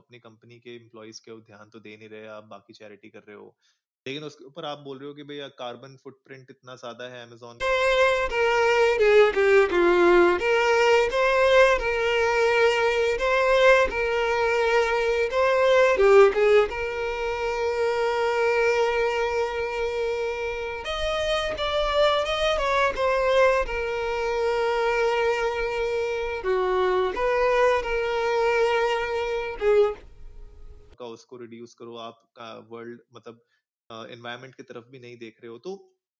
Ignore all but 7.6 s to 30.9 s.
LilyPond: \new Staff \with { instrumentName = "violin" } { \time 4/4 \tempo 4 = 86 c''4 ais'4 gis'8 g'8 f'4 | ais'4 c''4 ais'2 | c''4 ais'2 c''4 | g'8 gis'8 ais'2.~ |
ais'2. dis''4 | d''4 dis''8 cis''8 c''4 ais'4~ | ais'2. fis'4 | b'4 ais'2~ ais'8 gis'8 | }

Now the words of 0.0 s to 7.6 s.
अपनी कंपनी के एम्प्लॉयज़ के ध्यान तो दे नहीं रहे, आप बाकी चैरिटी कर रहे हो। लेकिन उसके ऊपर आप बोल रहे हो कि भैया कार्बन फुटप्रिंट इतना ज़्यादा है अमेजोन